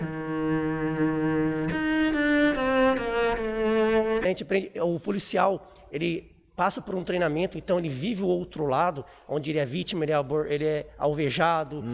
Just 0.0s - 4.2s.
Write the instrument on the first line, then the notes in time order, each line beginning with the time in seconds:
cello
0.00 D#3
1.71 D#4
2.13 D4
2.55 C4
2.97 A#3
3.36 A3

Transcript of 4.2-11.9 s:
A gente aprende. O policial, ele passa por um treinamento, então ele vive o outro lado, onde ele é vítima, ele é, ele é alvejado, Uhum.